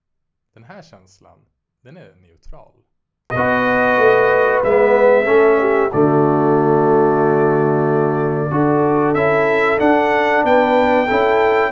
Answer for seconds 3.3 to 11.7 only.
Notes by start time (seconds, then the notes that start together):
3.30 B3 F#4 B4 D#5
3.97 A3
4.63 G#3 B3 E5
5.24 A3 C#4 A4
5.60 G4
5.92 D3 A3 F#4 D5
8.50 D4 F#4 A4
9.14 C#4 E4 E5
9.78 D4 F#5
10.44 B3 B4 G5
11.06 C#4 E4 A4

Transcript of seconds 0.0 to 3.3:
Den här känslan, den är neutral.